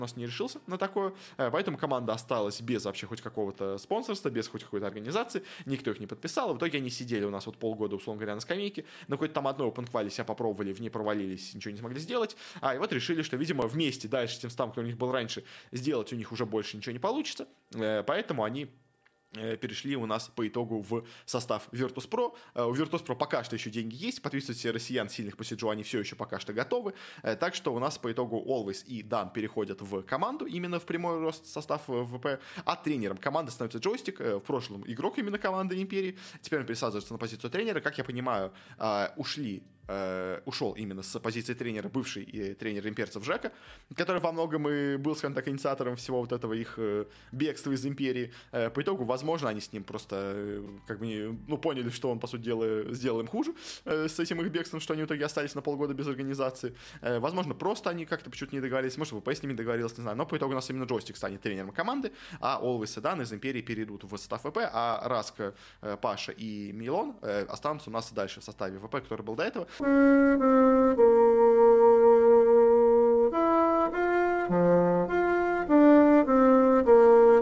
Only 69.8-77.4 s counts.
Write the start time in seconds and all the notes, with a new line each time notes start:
69.80 C#4
70.38 C4
70.96 A#3
73.31 E4
73.92 F4
74.48 F3
75.07 F4
75.67 D4
76.25 C4
76.85 A#3